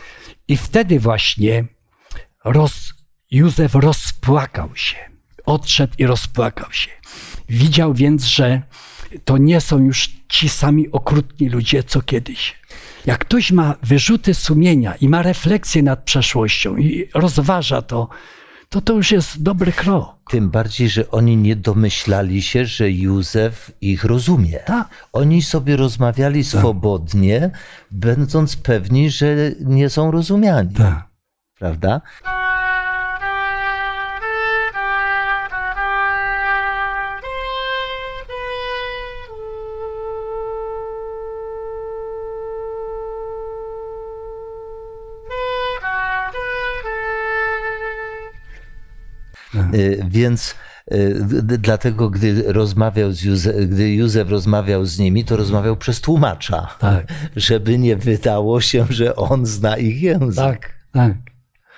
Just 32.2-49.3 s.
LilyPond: \new Staff \with { instrumentName = "oboe" } { \time 4/4 \tempo 4 = 119 fis'2 g'2 | a'4 g'4. fis'8 g'4~ | g'2 c''2 | b'2 a'2~ |
a'1~ | a'1~ | a'2 b'4 fis'4 | b'4 a'2. | }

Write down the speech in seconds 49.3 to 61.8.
Mhm. Y, więc dlatego, gdy rozmawiał z Józef, gdy Józef rozmawiał z nimi, to rozmawiał przez tłumacza, tak. żeby nie wydało się, że on zna ich język. Tak, tak.